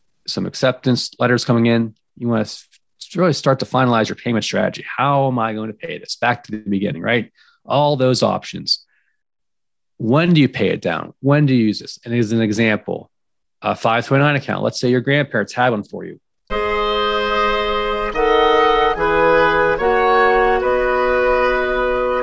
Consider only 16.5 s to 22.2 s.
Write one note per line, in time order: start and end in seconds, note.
16.50 18.12 G#3
16.50 18.15 G#4
16.50 18.12 C5
16.50 18.13 D#5
18.12 18.95 D#3
18.12 18.96 A4
18.12 18.96 D#5
18.12 18.94 F#5
18.94 19.78 E3
18.94 19.78 G#4
18.94 19.77 B4
18.94 19.76 G#5
19.77 20.61 A#3
19.77 22.23 F#4
19.77 20.59 C#5
19.77 20.61 F#5
20.60 22.23 B3
20.60 22.23 B4
20.60 22.23 D#5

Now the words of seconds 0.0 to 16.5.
some acceptance letters coming in. You want to really start to finalize your payment strategy. How am I going to pay this? Back to the beginning, right? All those options. When do you pay it down? When do you use this? And as an example, a 529 account, let's say your grandparents had one for you.